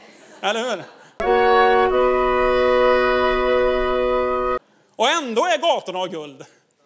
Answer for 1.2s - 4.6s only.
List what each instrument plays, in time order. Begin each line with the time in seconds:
1.20 bassoon A#3, clarinet F#4, oboe C#5, flute F#5
1.89 bassoon B3, oboe B4, flute D#5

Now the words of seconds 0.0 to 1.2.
Eller hur?